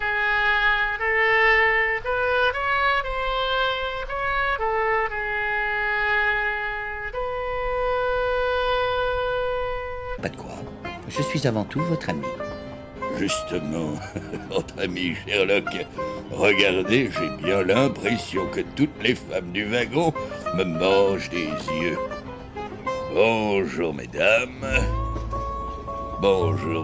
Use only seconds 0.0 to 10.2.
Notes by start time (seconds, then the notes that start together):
0.00 G#4
0.99 A4
2.04 B4
2.53 C#5
3.03 C5
4.08 C#5
4.58 A4
5.09 G#4
7.13 B4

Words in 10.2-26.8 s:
pas de quoi. Je suis avant tout votre ami. Justement, notre ami Sherlock, regardez, j'ai bien l'impression que toutes les femmes du wagon me mangent des yeux. Bonjour, mesdames. Bonjour,